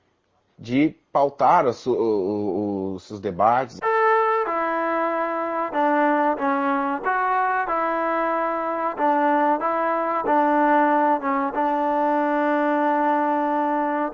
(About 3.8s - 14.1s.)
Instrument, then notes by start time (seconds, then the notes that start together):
trombone
3.82 A4
4.46 E4
5.72 D4
6.37 C#4
7.04 F#4
7.67 E4
8.97 D4
9.60 E4
10.26 D4
11.20 C#4
11.54 D4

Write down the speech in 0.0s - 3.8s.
de pautar os, os, seus debates,